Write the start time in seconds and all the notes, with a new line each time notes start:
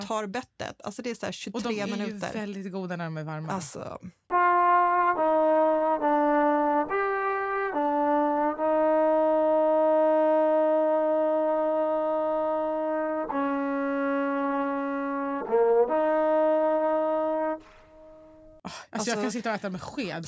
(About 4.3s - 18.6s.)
4.30 F4
5.16 D#4
6.00 D4
6.89 G4
7.73 D4
8.57 D#4
13.30 C#4
15.47 A#3
15.88 D#4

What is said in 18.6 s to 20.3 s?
alltså, jag kan sitta och äta med sked.